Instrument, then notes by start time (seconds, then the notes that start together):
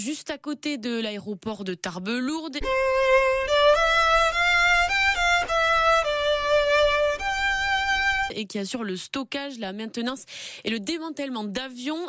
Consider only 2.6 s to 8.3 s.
violin
2.63 C5
3.47 D5
3.74 E5
4.31 F5
4.88 G5
5.15 F5
5.48 E5
6.04 D5
7.18 G5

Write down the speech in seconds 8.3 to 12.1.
et qui assure le stockage, la maintenance et le démantèlement d'avions